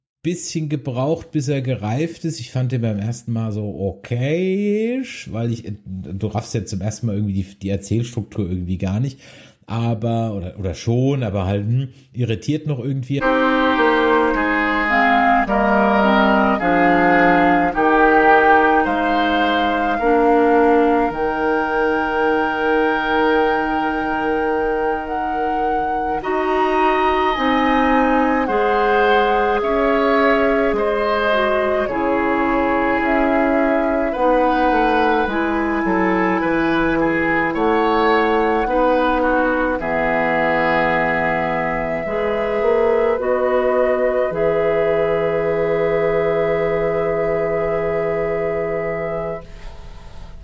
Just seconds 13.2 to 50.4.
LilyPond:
<<
  \new Staff \with { instrumentName = "flute" } { \time 4/4 \tempo 4 = 53 c''4. f''8 dis''4 f''4 | g''4 f''2 g''4~ | g''2~ g''8 fis''4 ais''8~ | ais''8 gis''4 fis''4 e''4 dis''8~ |
dis''8 cis''4 e''4 fis''4 gis''8~ | gis''4. fis''2 e''8~ | e''2~ e''8 dis''4 e''8~ | e''1 | }
  \new Staff \with { instrumentName = "oboe" } { \time 4/4 g'4 gis'4 ais'4 gis'4 | g'4 c''4 ais'2~ | ais'2.~ ais'8 dis''8~ | dis''4. c''4 cis''4 c''8~ |
c''8 gis'2 b'4. | a'8 b'8 gis'8 cis''4 b'8 fis'8 gis'8~ | gis'4. b'2~ b'8~ | b'1 | }
  \new Staff \with { instrumentName = "clarinet" } { \time 4/4 dis'4. c'8 ais8 c'8 d'4 | dis'2 d'4 dis'4~ | dis'2.~ dis'8 fis'8~ | fis'8 dis'4 gis'2~ gis'8 |
fis'8 e'2 dis'4 e'8~ | e'2~ e'8 dis'4 b8~ | b4. gis'4 fis'4 gis'8~ | gis'1 | }
  \new Staff \with { instrumentName = "bassoon" } { \time 4/4 c'8 ais8 gis4 g4 f4 | dis4 gis4 ais4 dis4~ | dis2.~ dis8 dis'8~ | dis'8 c'4 gis4 cis'4 gis8~ |
gis8 cis4 cis'4 b8 a8 gis8 | fis8 e4 a4 b4 e8~ | e4. gis8 ais8 b4 e8~ | e1 | }
>>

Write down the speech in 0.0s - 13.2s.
bisschen gebraucht, bis er gereift ist. Ich fand den beim ersten Mal so okay, weil ich, du raffst jetzt zum ersten Mal irgendwie die, die Erzählstruktur irgendwie gar nicht. Aber, oder, oder schon, aber halt hm, irritiert noch irgendwie.